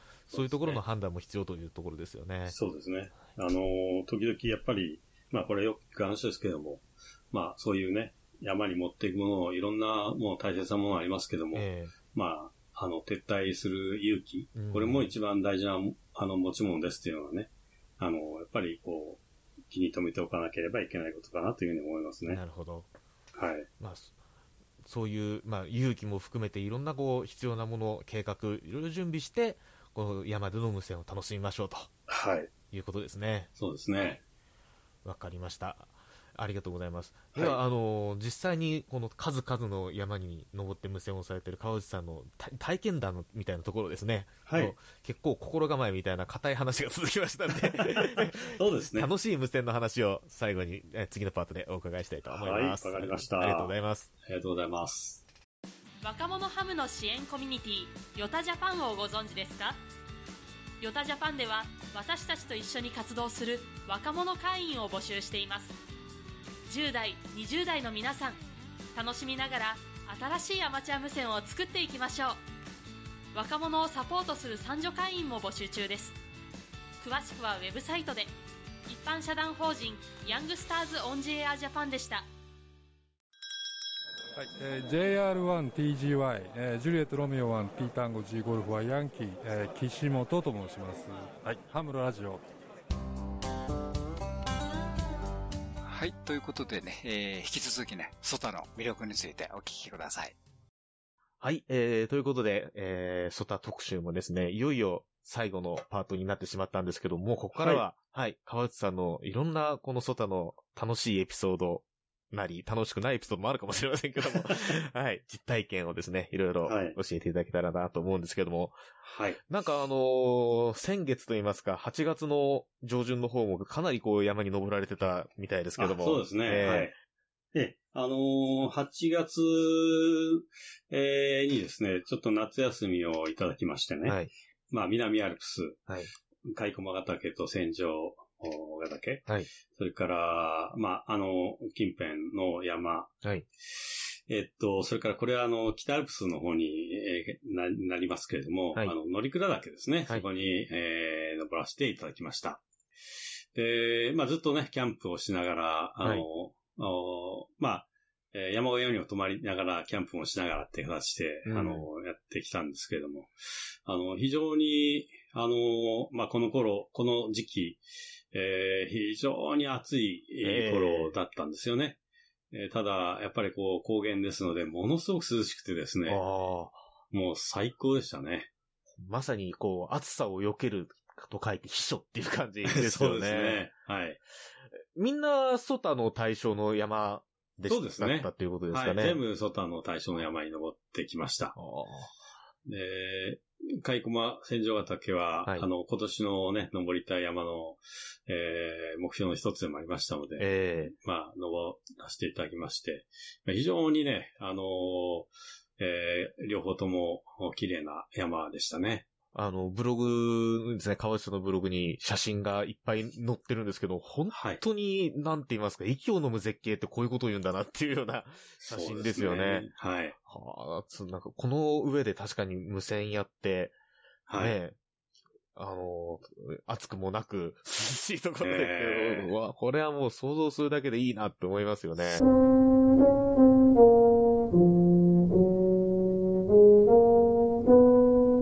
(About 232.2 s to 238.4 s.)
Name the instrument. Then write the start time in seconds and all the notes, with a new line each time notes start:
tuba
232.20 C4
232.99 C#4
233.36 C4
233.75 A#3
234.52 F3
235.32 F#3
236.48 G#3
236.86 A#3
237.66 B3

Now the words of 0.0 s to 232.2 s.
そういうところの判断も必要というところですよね。そうですね。あのー時々やっぱり、まあこれよく聞く話ですけども、まあそういうね、山に持っていくものをいろんなもう大切なものありますけども、えまあ、あの、撤退する勇気、うんこれも一番大事な、あの、持ち物ですっていうのはね、あの、やっぱりこう、気に留めておかなければいけないことかなというふうに思いますね。なるほど。はい。まあ、そそういう、まあ、勇気も含めていろんなこう必要なもの、計画、いろいろ準備して、この山での無線を楽しみましょうと。はい。いうことですね。そうですね。わかりました。ありがとうございます。はいでは、あの、実際にこの数々の山に登って無線をされている川内さんの体体験談のみたいなところですね。はい結構心構えみたいな硬い話が続きましたんで。そうですね。楽しい無線の話を最後に、え次のパートでお伺いしたいと思います。はいわかりましたありがとうございます。ありがとうございます。若者ハムの支援コミュニティヨタジャパンをご存知ですか？ヨタジャパンでは私たちと一緒に活動する若者会員を募集しています 10代20代の皆さん。楽しみながら新しいアマチュア無線を作っていきましょう。若者をサポートする三女会員も募集中です。詳しくはウェブサイトで。一般社団法人ヤングスターズオンジエアジャパンでした。は いえー JR1TGY、えージュリエット・ロミオ1 T タンゴ G ゴルフはヤンキー、えー岸本と申します、はい、ハムロラジオはい。ということでね、えー引き続きね、ソタの魅力についてお聞きください。はい、えー、ということで、えー、ソタ特集もですね、いよいよ最後のパートになってしまったんですけども、ここからは、はい、川内さんのいろんなこのソタの楽しいエピソードなり、楽しくないエピソードもあるかもしれませんけども、はい、実体験をですね、いろいろ教えていただけたらなと思うんですけども、はい。なんかあのー先月と言いますか、8月の上旬の方もかなりこう山に登られてたみたいですけども。あそうですね。えーはい。で、あのー8月、えーにですね、ちょっと夏休みをいただきましてね。はい。まあ、南アルプス、はい。海駒ヶ岳と戦場ヶ岳、はい。それから、まあ、あの、近辺の山、はい。えっと、それからこれはあの、北アルプスの方に、えーななりますけれども、はいあの、乗鞍岳ですね。はいそこに、えー登らせていただきました。で、まあずっとね、キャンプをしながら、あの、はいおまあ、えー山小屋にも泊まりながら、キャンプもしながらっていう形で、うんあの、やってきたんですけれども、あの、非常に、あの、まあ、この頃、この時期、えー非常に暑いえー頃だったんですよね。えーただ、やっぱりこう、高原ですので、ものすごく涼しくてですね、もう最高でしたね。まさにこう、暑さを避けると書いて秘書っていう感じですよね。そうですね。はい。みんな、ソタの対象の山でそうですね。だったっていうことですかね。はい、全部外の対象の山に登ってきました。で、海駒戦場ヶ岳は、はいあの、今年のね、登りたい山の、えー目標の一つでもありましたので、えまあ、登らせていただきまして、非常にね、あのーえー両方とも綺麗な山でしたね。あの、ブログですね、川内さんのブログに写真がいっぱい載ってるんですけど、本当に、なんて言いますか、息を飲む絶景ってこういうことを言うんだなっていうような写真ですよね。そうですはい。はあ、つなんかこの上で確かに無線やって、はいね、あの、暑くもなく、涼しいところで、ええうわこれはもう想像するだけでいいなって思いますよね。